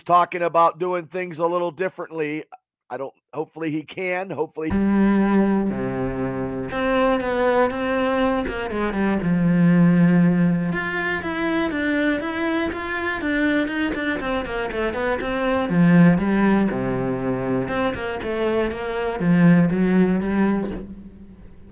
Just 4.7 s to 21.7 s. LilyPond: \new Staff \with { instrumentName = "cello" } { \time 4/4 \tempo 4 = 120 g2 c2 | c'4 b4 c'4. ais8 | gis8 g8 f2. | f'4 e'4 d'4 e'4 |
f'4 d'4 dis'8 d'8 c'8 ais8 | a8 b8 c'4 f4 g4 | c2 c'8 ais8 a4 | ais4 f4 fis4 g4 | }